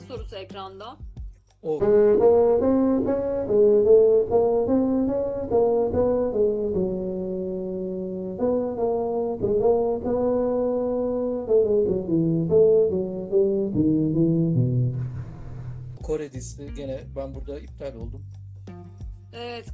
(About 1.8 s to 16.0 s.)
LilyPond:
\new Staff \with { instrumentName = "tuba" } { \time 4/4 \tempo 4 = 146 gis4 ais4 c'4 cis'4 | gis4 a4 ais4 c'4 | cis'4 ais4 b4 gis4 | fis1 |
b4 ais4. gis8 ais4 | b2.~ b8 a8 | gis8 fis8 e4 a4 fis4 | g4 dis4 e4 b,4 | }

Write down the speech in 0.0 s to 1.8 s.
sorusu ekranda. O